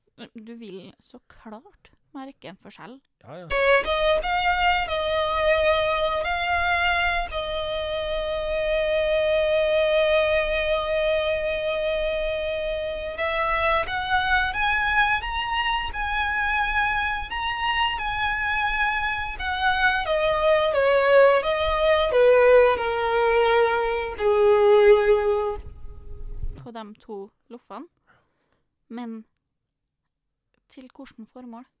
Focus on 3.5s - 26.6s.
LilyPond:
\new Staff \with { instrumentName = "violin" } { \time 4/4 \tempo 4 = 87 cis''8 dis''8 f''4 dis''2 | f''4. dis''2~ dis''8~ | dis''1~ | dis''2 e''4 fis''4 |
gis''4 ais''4 gis''2 | ais''4 gis''2 fis''4 | dis''4 cis''4 dis''4 b'4 | ais'2 gis'2 | }